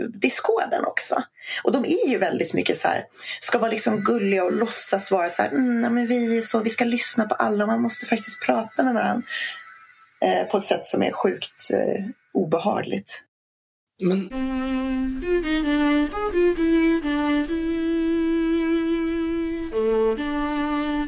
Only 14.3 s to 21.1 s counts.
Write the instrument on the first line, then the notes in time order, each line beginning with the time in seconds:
viola
14.30 C4
15.22 F4
15.43 D#4
15.63 D4
16.12 G#4
16.33 F4
16.56 E4
17.02 D4
17.48 E4
19.71 A3
20.17 D4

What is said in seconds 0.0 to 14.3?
discorden också. Och de är ju väldigt mycket så här, ska vara liksom gulliga och låtsas vara så här, mm, ja, men vi, så, vi ska lyssna på alla och man måste faktiskt prata med varandra. Eh, på ett sätt som är sjukt eh, obehagligt. Men